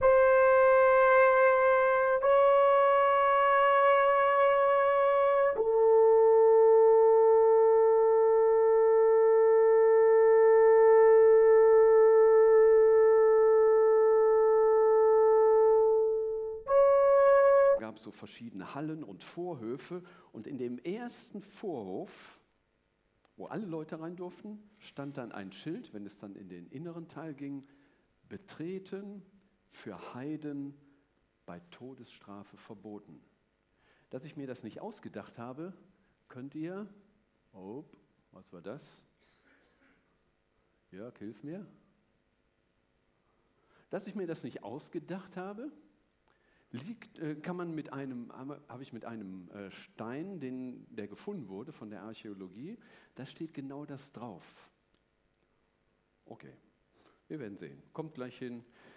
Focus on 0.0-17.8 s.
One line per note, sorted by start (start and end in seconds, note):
0.01 2.21 C5
2.21 5.55 C#5
5.56 16.66 A4
16.66 17.77 C#5